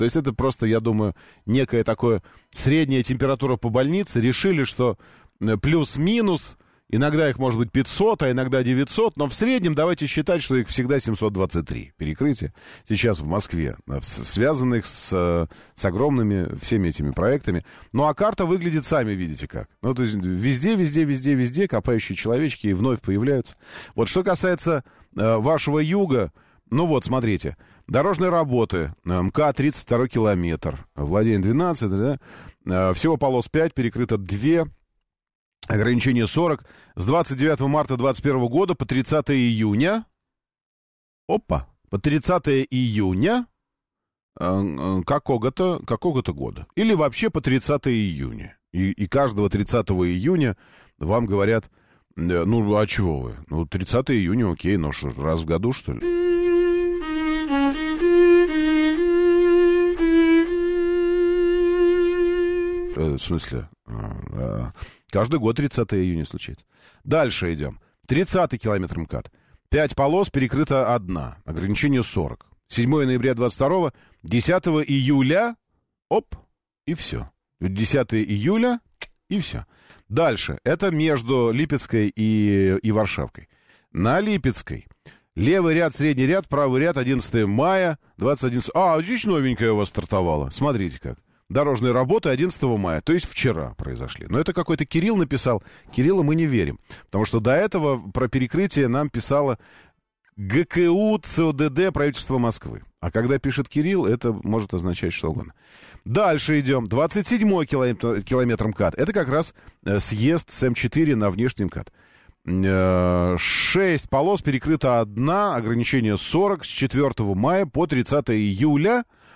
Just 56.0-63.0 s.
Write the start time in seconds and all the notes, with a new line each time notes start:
56.02 F4
57.01 D#4
57.48 C#4
57.73 D#4
57.99 F4
58.48 D#4
58.95 F4
59.98 E4
60.45 F4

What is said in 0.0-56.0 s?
То есть это просто, я думаю, некая такая средняя температура по больнице. Решили, что э, плюс-минус, иногда их может быть 500, а иногда 900, но в среднем давайте считать, что их всегда 723 перекрытия сейчас в Москве, э, связанных с, э, с огромными всеми этими проектами. Ну а карта выглядит, сами видите как. Ну то есть везде, везде, везде, везде копающие человечки и вновь появляются. Вот что касается э, вашего юга, ну вот, смотрите. Дорожные работы. МК 32 километр. Владение 12, да? Э, всего полос 5, перекрыто 2. Ограничение 40. С 29 марта 2021 года по 30 июня. Опа. По 30 июня э, э, какого-то какого года. Или вообще по 30 июня. И, и каждого 30 июня вам говорят ну, а чего вы? Ну, 30 июня, окей, но что, раз в году, что ли?